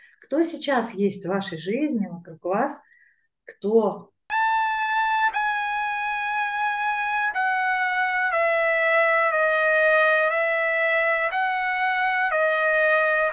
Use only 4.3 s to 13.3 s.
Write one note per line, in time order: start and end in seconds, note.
4.30 5.30 A5
5.33 7.33 G#5
7.34 8.31 F#5
8.31 9.31 E5
9.32 10.30 D#5
10.30 11.30 E5
11.31 12.31 F#5
12.31 13.31 D#5